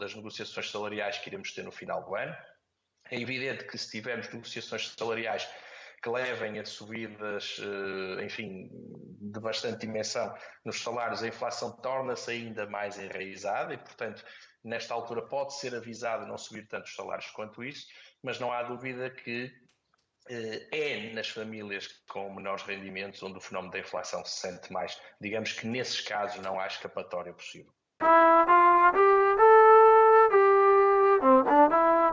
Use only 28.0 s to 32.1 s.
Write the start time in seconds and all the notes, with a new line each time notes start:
28.01 E4
28.47 F4
28.94 G4
29.38 A4
30.30 G4
31.21 C4
31.48 D4
31.70 E4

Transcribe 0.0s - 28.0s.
das negociações salariais que iremos ter no final do ano. É evidente que se tivermos negociações salariais que levem a subidas, eh, enfim, de bastante dimensão nos salários, a inflação torna-se ainda mais enraizada e, portanto, nesta altura pode ser avisado não subir tantos salários quanto isso, mas não há dúvida que eh, é nas famílias com menores rendimentos onde o fenómeno da inflação se sente mais. Digamos que nesses casos não há escapatória possível.